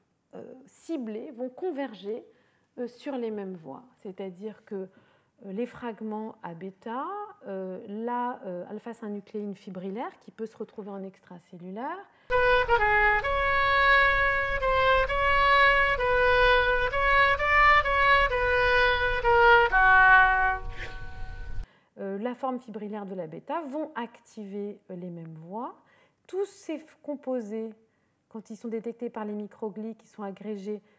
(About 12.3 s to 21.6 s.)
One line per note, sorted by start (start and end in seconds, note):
12.30 12.65 B4
12.68 12.78 A#4
12.78 13.23 G#4
13.23 14.60 C#5
14.60 15.07 C5
15.08 15.98 C#5
15.98 16.90 B4
16.91 17.37 C#5
17.37 17.83 D5
17.83 18.29 C#5
18.30 19.22 B4
19.23 19.69 A#4
19.70 20.63 F#4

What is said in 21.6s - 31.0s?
la forme fibrillaire de la bêta vont activer les mêmes voies. Tous ces composés, quand ils sont détectés par les microglies qui sont agrégés,